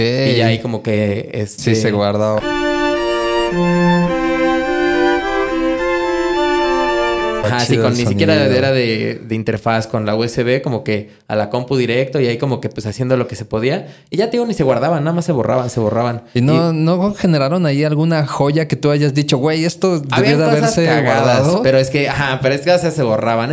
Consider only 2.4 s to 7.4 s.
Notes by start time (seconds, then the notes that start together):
2.40 D4 F4 D5 A5
2.95 A#3 A#5
3.50 F3 C5 A5
4.08 C4 E4 G5
4.65 D4 F4
4.92 B4
5.19 E4 G4 C5
5.49 C4 E4
5.77 F4 A5
6.04 E4
6.35 D4 D5
6.62 C4
6.89 A#3
7.20 A3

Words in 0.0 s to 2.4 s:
Y ya ahí como que... Este, sí, se guardaba.